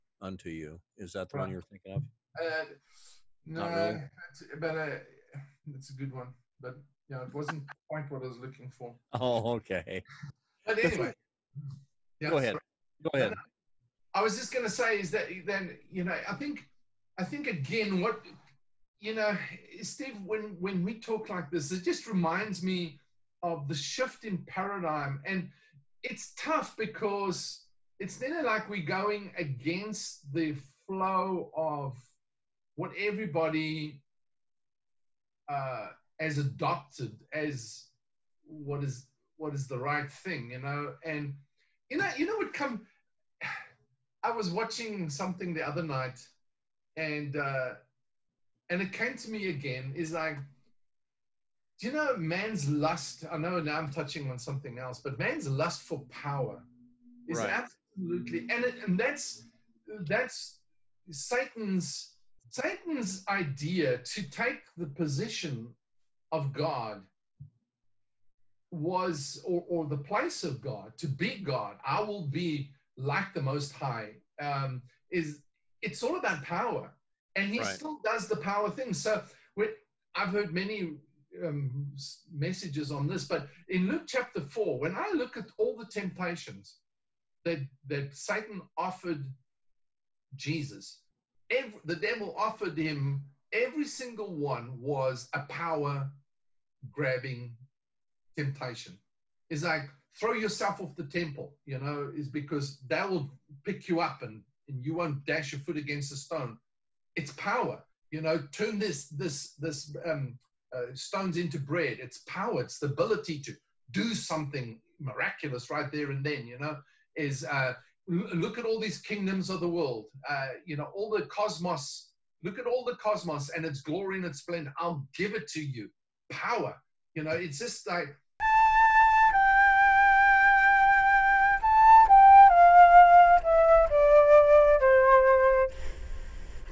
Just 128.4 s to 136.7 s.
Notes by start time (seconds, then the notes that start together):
128.40 A5
129.32 G5
131.61 A5
132.08 G5
132.49 F5
133.42 E5
133.90 D5
134.80 C5